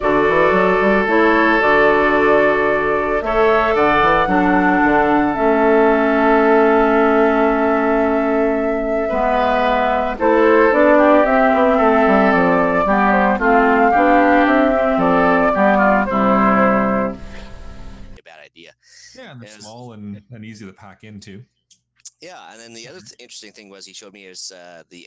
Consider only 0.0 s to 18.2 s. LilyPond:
<<
  \new Staff \with { instrumentName = "flute" } { \time 4/4 \tempo 4 = 112 d''2 cis''4 d''4~ | d''2 e''4 fis''4~ | fis''2 e''2~ | e''1~ |
e''2. c''4 | d''4 e''2 d''4~ | d''8 c''8 f''2 e''4 | d''2 c''2 | }
  \new Staff \with { instrumentName = "oboe" } { \time 4/4 a'1~ | a'2 cis''4 d''4 | a'1~ | a'1~ |
a'4 b'2 a'4~ | a'8 g'4. a'2 | g'4 f'4 g'2 | a'4 g'8 f'8 e'2 | }
  \new Staff \with { instrumentName = "clarinet" } { \time 4/4 fis'2 e'4 fis'4~ | fis'2 a'2 | d'2 cis'2~ | cis'1~ |
cis'4 b2 e'4 | d'4 c'2. | b4 c'4 d'4. c'8~ | c'4 b4 g2 | }
  \new Staff \with { instrumentName = "bassoon" } { \time 4/4 d8 e8 fis8 g8 a4 d4~ | d2 a4 d8 e8 | fis4 d4 a2~ | a1~ |
a4 gis2 a4 | b4 c'8 b8 a8 g8 f4 | g4 a4 b4 c'4 | f4 g4 c2 | }
>>